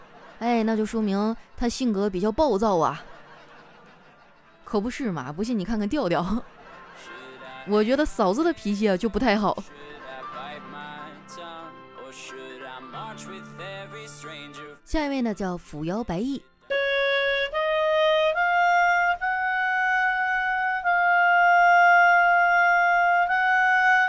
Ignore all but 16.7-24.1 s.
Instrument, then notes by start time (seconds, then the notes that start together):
clarinet
16.70 C#5
17.52 D#5
18.34 F5
19.20 F#5
20.83 F5
23.27 F#5